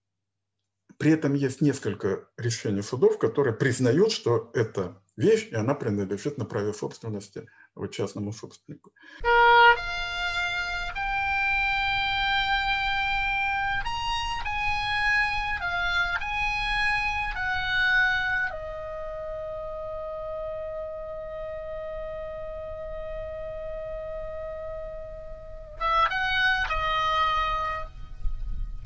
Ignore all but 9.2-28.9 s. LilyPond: \new Staff \with { instrumentName = "oboe" } { \time 4/4 \tempo 4 = 103 ais'4 f''2 g''4~ | g''1 | ais''4 gis''2 f''4 | gis''2 fis''2 |
dis''1~ | dis''1~ | dis''1~ | dis''8 e''8 fis''4 dis''2 | }